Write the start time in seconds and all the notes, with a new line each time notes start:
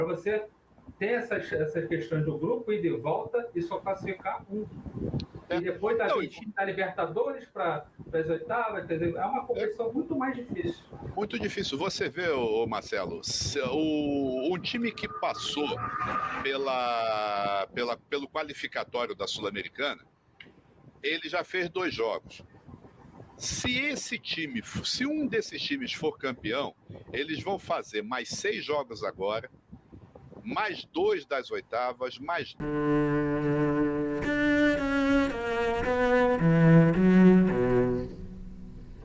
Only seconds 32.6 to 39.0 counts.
32.60 D3
34.24 D4
34.78 C#4
35.30 A#3
35.84 B3
36.40 E3
36.94 F#3
37.50 B2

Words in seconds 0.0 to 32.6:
você tem essas, essas questões do grupo e de volta e só classificar um. É. E depois da não, da Libertadores para as oitavas, quer dizer, é uma competição é. muito mais difícil. Muito difícil. Você vê, ô Marcelo, o, o time que passou pela, pela, pelo qualificatório da Sul-Americana, ele já fez dois jogos. Se esse time, se um desses times for campeão, eles vão fazer mais seis jogos agora, mais dois das oitavas, mais